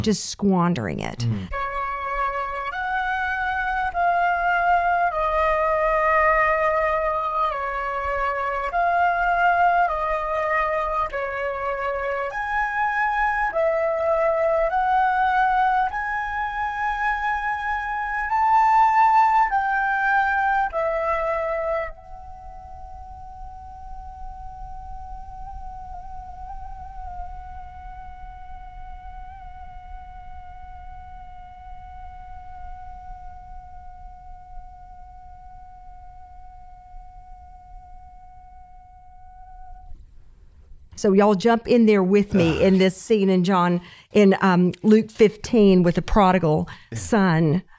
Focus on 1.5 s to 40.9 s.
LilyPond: \new Staff \with { instrumentName = "flute" } { \time 4/4 \tempo 4 = 50 cis''4 fis''4 f''4 dis''4~ | dis''4 cis''4 f''4 dis''4 | cis''4 gis''4 e''4 fis''4 | gis''2 a''4 g''4 |
e''4 fis''2.~ | fis''1~ | fis''1~ | fis''1 | }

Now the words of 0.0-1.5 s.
just squandering it. Mm.